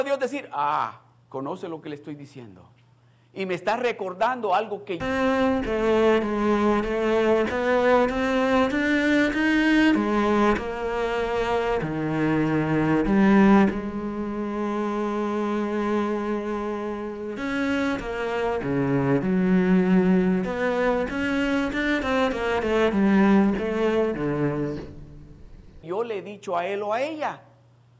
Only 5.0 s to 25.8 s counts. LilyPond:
\new Staff \with { instrumentName = "cello" } { \time 4/4 \tempo 4 = 97 c'4 a4 gis4 a4 | b4 c'4 d'4 dis'4 | gis4 ais2 dis4~ | dis4 g4 gis2~ |
gis1 | cis'4 ais4 cis4 fis4~ | fis4 b4 cis'4 d'8 c'8 | ais8 a8 g4 a4 d4 | }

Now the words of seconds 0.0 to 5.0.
a Dios decir? Ah, conoce lo que le estoy diciendo. Y me está recordando algo que